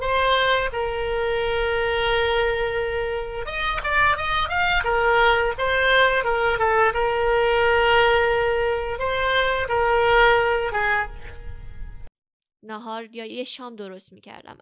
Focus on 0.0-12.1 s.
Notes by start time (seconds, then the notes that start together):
0.00 C5
0.72 A#4
3.45 D#5
3.83 D5
4.17 D#5
4.49 F5
4.84 A#4
5.58 C5
6.24 A#4
6.58 A4
6.93 A#4
8.98 C5
9.68 A#4
10.72 G#4